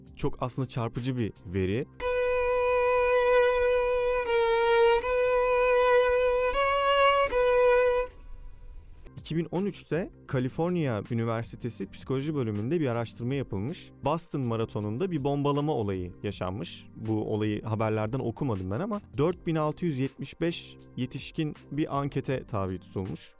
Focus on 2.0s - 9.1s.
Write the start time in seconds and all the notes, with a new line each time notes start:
2.00 B4
4.25 A#4
5.01 B4
6.53 C#5
7.31 B4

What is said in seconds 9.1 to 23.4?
2013'te Kaliforniya Üniversitesi Psikoloji bölümünde bir araştırma yapılmış. Boston Maratonu'nda bir bombalama olayı yaşanmış. Bu olayı haberlerden okumadım ben ama 4675 yetişkin bir ankete tabi tutulmuş.